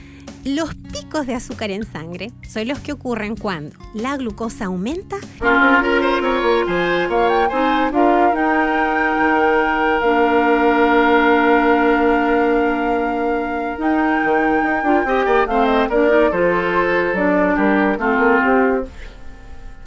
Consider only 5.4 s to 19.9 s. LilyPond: <<
  \new Staff \with { instrumentName = "flute" } { \time 4/4 \tempo 4 = 143 ais'2. gis''4 | f''8 g''8 gis''4 f''4 g''4~ | g''2. f''4~ | f''1~ |
f''1 | g''1 | f''8 dis''8 d''4 c''2 | d''4 ais'4 a'4 g'4 | }
  \new Staff \with { instrumentName = "oboe" } { \time 4/4 f'4 ais'8 c''8 cis''4 c''4 | cis''4 c''4 ais'2~ | ais'1~ | ais'1~ |
ais'1~ | ais'2. dis''8 d''8 | c''4 ais'4 a'2~ | a'4 g'4 f'2 | }
  \new Staff \with { instrumentName = "clarinet" } { \time 4/4 cis'4 f'2.~ | f'4 dis'4 f'4 dis'4~ | dis'2. d'4~ | d'1~ |
d'1 | dis'2~ dis'8 f'8 g'4 | c'4 d'8 dis'8 f'2 | d'2 c'2 | }
  \new Staff \with { instrumentName = "bassoon" } { \time 4/4 ais8 c'8 cis'4 c'8 ais8 f4 | ais4 c'4 d'4 dis'4~ | dis'4 dis2 ais4~ | ais1~ |
ais1 | dis'4 dis4 dis'8 d'8 c'8 ais8 | a4 ais4 f2 | fis4 g4 a8 ais8 c'4 | }
>>